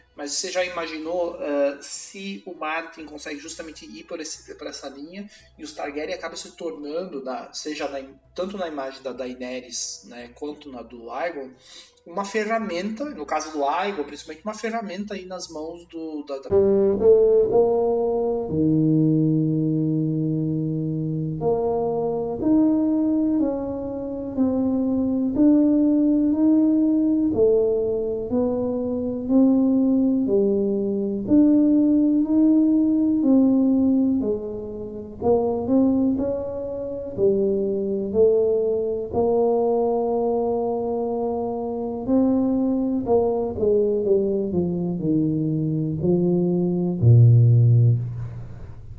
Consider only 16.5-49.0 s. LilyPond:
\new Staff \with { instrumentName = "tuba" } { \time 4/4 \tempo 4 = 61 g8 a8 ais4 dis2~ | dis4 ais4 dis'4 cis'4 | c'4 d'4 dis'4 a4 | b4 c'4 g4 d'4 |
dis'4 c'4 gis4 ais8 c'8 | cis'4 g4 a4 ais4~ | ais2 c'4 ais8 gis8 | g8 f8 dis4 f4 ais,4 | }